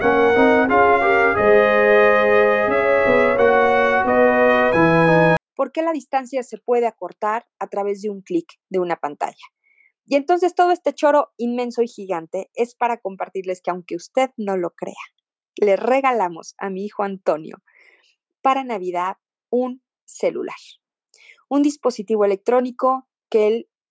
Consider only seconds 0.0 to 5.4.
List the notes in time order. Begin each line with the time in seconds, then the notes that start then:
0.00 A#3 C#4 A#4 F#5
0.34 C4 D#4
0.66 C#4 F4 G#4 F5
1.01 G4 A#4
1.34 G#3 G#4 C5 D#5
2.67 C#4 C#5 E5
3.06 B3
3.36 A#3 F#4 F#5
4.04 B3 B4 D#5
4.72 E3 E4 G#5
5.06 D#4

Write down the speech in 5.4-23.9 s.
porque la distancia se puede acortar a través de un clic de una pantalla. Y entonces todo este choro inmenso y gigante es para compartirles que aunque usted no lo crea, le regalamos a mi hijo Antonio para Navidad un celular, un dispositivo electrónico que él